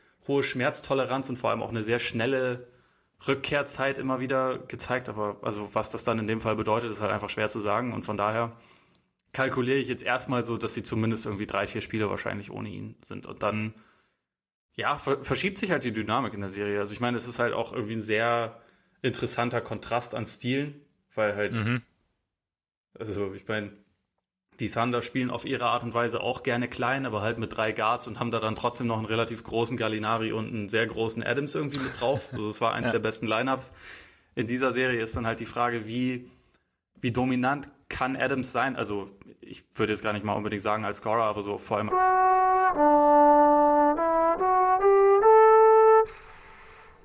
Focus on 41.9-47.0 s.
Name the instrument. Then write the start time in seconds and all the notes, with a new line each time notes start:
trombone
41.90 F#4
42.74 D4
43.96 E4
44.38 F#4
44.80 G4
45.21 A4